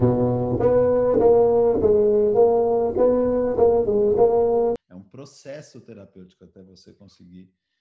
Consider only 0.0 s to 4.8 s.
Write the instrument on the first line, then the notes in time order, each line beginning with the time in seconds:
tuba
0.00 B2
0.59 B3
1.19 A#3
1.81 G#3
2.34 A#3
2.97 B3
3.57 A#3
3.85 G#3
4.17 A#3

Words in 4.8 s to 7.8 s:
É um processo terapêutico até você conseguir